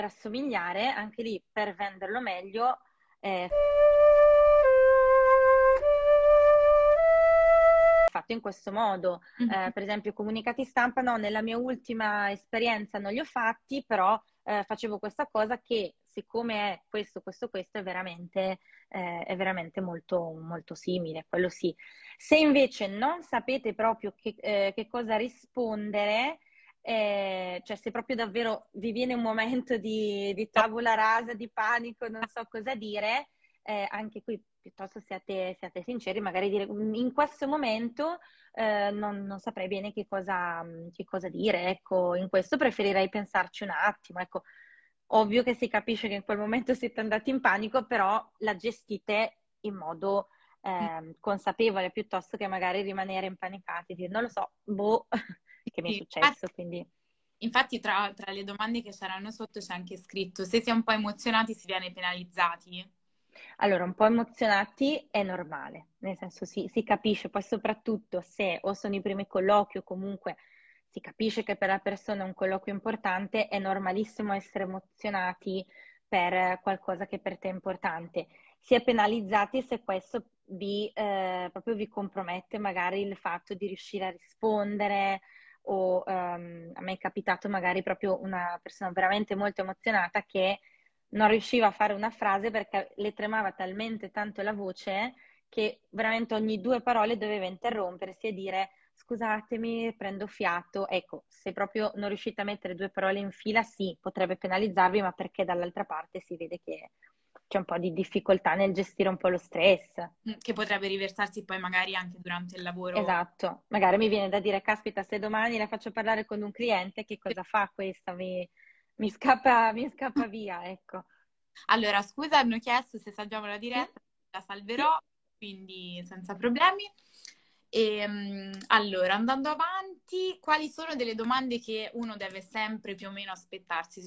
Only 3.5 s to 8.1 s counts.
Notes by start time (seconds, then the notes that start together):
3.50 D5
4.63 C5
5.80 D5
6.96 E5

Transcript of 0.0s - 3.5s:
rassomigliare, anche lì per venderlo meglio eh,